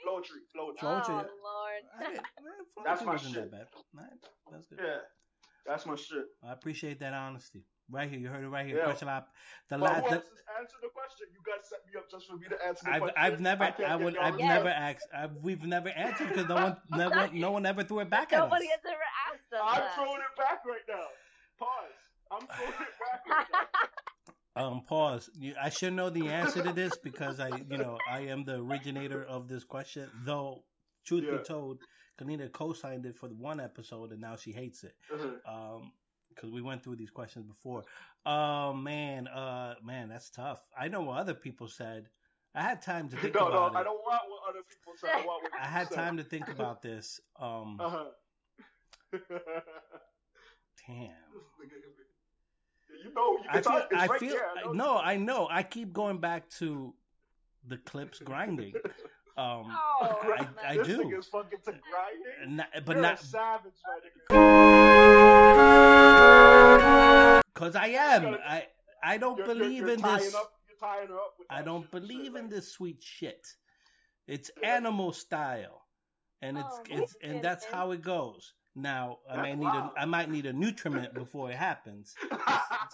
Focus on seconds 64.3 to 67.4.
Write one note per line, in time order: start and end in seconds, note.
64.30 65.55 G#3
64.30 64.92 D#4
64.30 65.55 C5
64.30 65.56 G#5
64.92 66.78 G#4
65.55 66.17 C#4
65.55 67.41 C#5
65.55 66.79 F5
66.18 66.79 B3
66.78 67.41 A#3
66.78 67.41 C#4
66.78 67.41 F#5